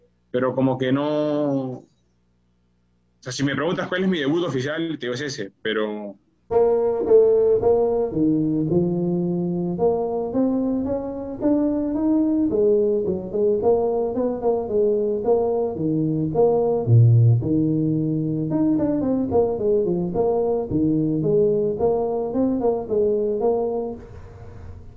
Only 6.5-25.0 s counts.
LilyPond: \new Staff \with { instrumentName = "tuba" } { \time 4/4 \tempo 4 = 110 ais4 a4 ais4 dis4 | f2 ais4 c'4 | cis'4 d'4 dis'4 gis4 | fis8 gis8 ais4 b8 ais8 gis4 |
ais4 dis4 ais4 ais,4 | dis2 dis'8 d'8 c'8 ais8 | gis8 f8 ais4 dis4 gis4 | ais4 c'8 ais8 gis4 ais4 | }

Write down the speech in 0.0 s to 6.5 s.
pero como que no, o sea, si me preguntas cuál es mi debut oficial, te digo es ese, pero,